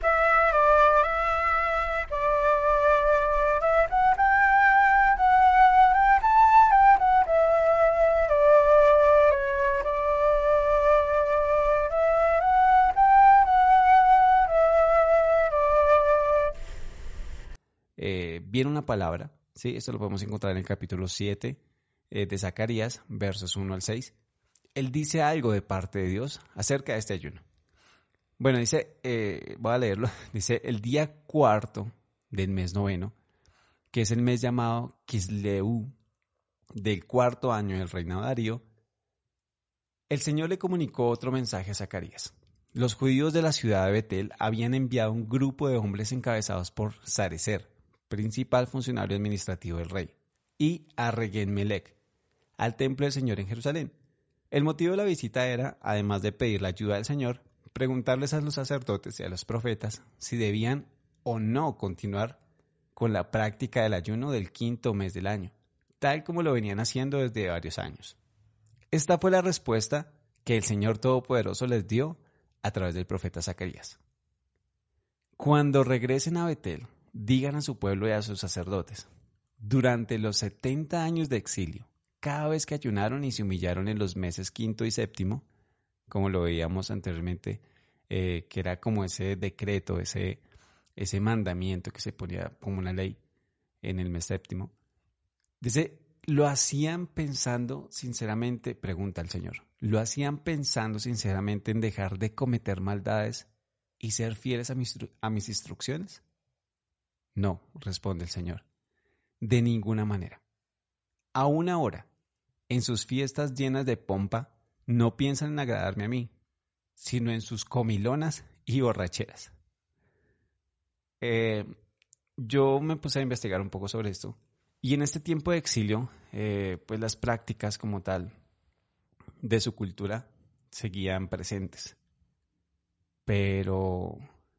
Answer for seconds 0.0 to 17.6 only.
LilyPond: \new Staff \with { instrumentName = "flute" } { \time 4/4 \tempo 4 = 116 e''4 d''4 e''2 | d''2. e''8 fis''8 | g''2 fis''4. g''8 | a''4 g''8 fis''8 e''2 |
d''2 cis''4 d''4~ | d''2. e''4 | fis''4 g''4 fis''2 | e''2 d''2 | }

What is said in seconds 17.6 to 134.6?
eh, viene una palabra, ¿sí? Esto lo podemos encontrar en el capítulo 7 eh, de Zacarías, versos 1 al 6. Él dice algo de parte de Dios acerca de este ayuno. Bueno, dice, eh, voy a leerlo, dice el día cuarto del mes noveno, que es el mes llamado Kisleu, del cuarto año del reinado Darío, el Señor le comunicó otro mensaje a Zacarías. Los judíos de la ciudad de Betel habían enviado un grupo de hombres encabezados por Sarecer, principal funcionario administrativo del rey, y a Regenmelech, al templo del Señor en Jerusalén. El motivo de la visita era, además de pedir la ayuda del Señor, preguntarles a los sacerdotes y a los profetas si debían o no continuar con la práctica del ayuno del quinto mes del año, tal como lo venían haciendo desde varios años. Esta fue la respuesta que el Señor Todopoderoso les dio a través del profeta Zacarías. Cuando regresen a Betel, digan a su pueblo y a sus sacerdotes, durante los setenta años de exilio, cada vez que ayunaron y se humillaron en los meses quinto y séptimo, como lo veíamos anteriormente, eh, que era como ese decreto, ese, ese mandamiento que se ponía como una ley. en el mes séptimo. Dice, lo hacían pensando sinceramente, pregunta el Señor, lo hacían pensando sinceramente en dejar de cometer maldades y ser fieles a mis, a mis instrucciones. No, responde el Señor, de ninguna manera. Aún ahora, en sus fiestas llenas de pompa, no piensan en agradarme a mí, sino en sus comilonas y borracheras. Eh, yo me puse a investigar un poco sobre esto. Y en este tiempo de exilio, eh, pues las prácticas como tal de su cultura seguían presentes. Pero